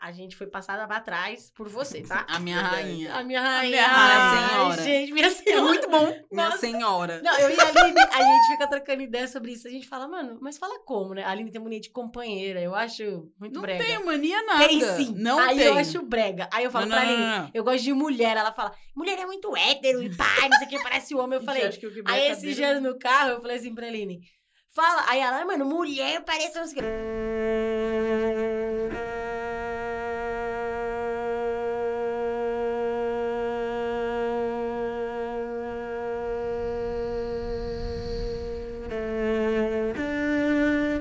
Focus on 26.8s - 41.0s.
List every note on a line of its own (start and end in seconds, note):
26.80 28.91 A3
28.93 38.89 A#3
38.89 39.94 A3
39.96 41.00 D4